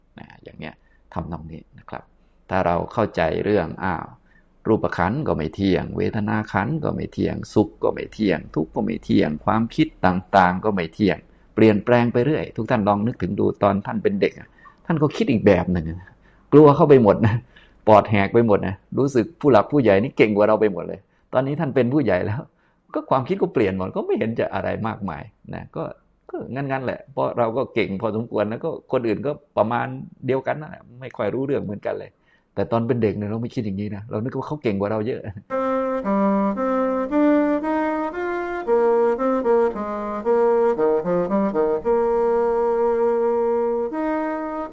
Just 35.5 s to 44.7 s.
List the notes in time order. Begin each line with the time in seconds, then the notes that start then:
35.50 C4
36.03 G3
36.55 C4
37.09 D4
37.61 D#4
38.12 F4
38.66 A#3
39.17 C4
39.43 A#3
39.74 G#3
40.23 A#3
40.76 D#3
41.03 F3
41.28 G3
41.52 D#3
41.83 A#3
43.90 D#4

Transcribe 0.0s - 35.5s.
นะอย่างเงี้ยทำตรงนี้นะครับถ้าเราเข้าใจเรื่องอ้าวรูปขันก็ไม่เที่ยง เวทนาขันก็ไม่เที่ยง สุขก็ไม่เที่ยง ทุกข์ก็ไม่เที่ยง ความคิดต่างๆ ก็ไม่เที่ยงเปลี่ยนแปลงไปเรื่อย ทุกท่านลองนึกถึงดูตอนท่านเป็นเด็กท่านก็คิดอีกแบบหนึ่งกลัวเข้าไปหมดนะปอดแหกไปหมดนะรู้สึกผู้หลักผู้ใหญ่นี่เก่งกว่าเราไปหมดเลยตอนนี้ท่านเป็นผู้ใหญ่แล้วก็ความคิดก็เปลี่ยนหมดก็ไม่เห็นจะอะไรมากมายนะก็ก็งั้นๆแหละ เพราะเราก็เก่งพอสมควรแล้วก็คนอื่นก็ประมาณเดียวกันนะไม่ค่อยรู้เรื่องเหมือนกันเลยแต่ตอนเป็นเด็กเนี่ยเราไม่คิดอย่างนี้นะเรานึกว่าเขาเก่งกว่าเราเยอะ